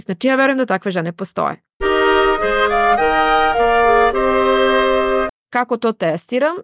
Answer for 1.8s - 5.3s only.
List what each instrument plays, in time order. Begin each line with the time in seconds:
1.80 bassoon D#4, clarinet G4, oboe A#4, flute D#5
2.37 bassoon G#3, clarinet G#4, oboe C5
2.69 oboe D5, flute F5
2.96 bassoon D#3, clarinet A#4, oboe D#5, flute G5
3.53 bassoon A#3, oboe D5, flute F5
3.84 clarinet G#4
4.11 bassoon C4, clarinet G4, oboe C5, flute D#5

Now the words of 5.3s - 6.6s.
Kako to testiram?